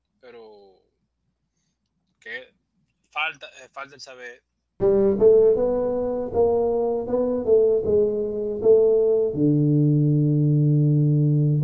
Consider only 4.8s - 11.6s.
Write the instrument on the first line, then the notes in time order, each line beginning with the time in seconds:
tuba
4.80 G3
5.19 A3
5.56 B3
6.33 A#3
7.07 B3
7.45 A3
7.85 G#3
8.62 A3
9.34 D3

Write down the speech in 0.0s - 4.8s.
pero que falta, eh, falta el saber